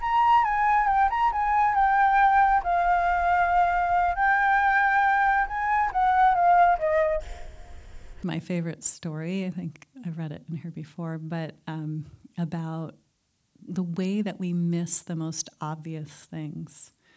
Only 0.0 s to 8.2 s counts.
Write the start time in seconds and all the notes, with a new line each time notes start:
0.00 A#5
0.44 G#5
0.87 G5
1.09 A#5
1.32 G#5
1.74 G5
2.63 F5
4.15 G5
5.46 G#5
5.92 F#5
6.34 F5
6.78 D#5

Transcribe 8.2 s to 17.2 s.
my favorite story. I think I've read it in here before, but um, about the way that we miss the most obvious things.